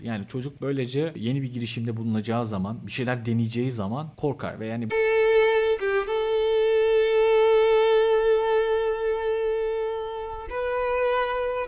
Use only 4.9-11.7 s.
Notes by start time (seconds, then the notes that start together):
4.90 A4
5.79 G4
6.06 A4
10.49 B4